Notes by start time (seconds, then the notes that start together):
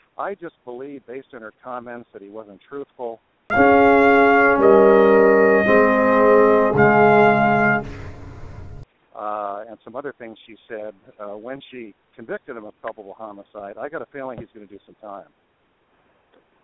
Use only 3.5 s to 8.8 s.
3.50 C#4 G#4 F5
4.58 G3 A#4 D#5
5.65 G#3 C4 G#4
6.73 C#3 G#3 F5